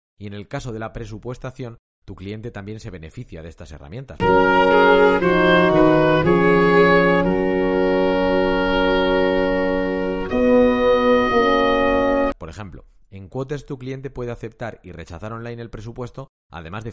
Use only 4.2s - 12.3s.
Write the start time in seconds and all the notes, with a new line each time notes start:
4.20 F#3 C#4 A#4
4.71 G#4
5.20 F3 D#4 F#4 C5
5.69 D#3 B4
6.23 F3 C#4 G#4 C#5
7.24 F#3 F#4 A#4
10.29 B3 D#5
11.31 A#3 C#4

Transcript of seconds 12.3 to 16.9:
Por ejemplo, en Quoters tu cliente puede aceptar y rechazar online el presupuesto, además de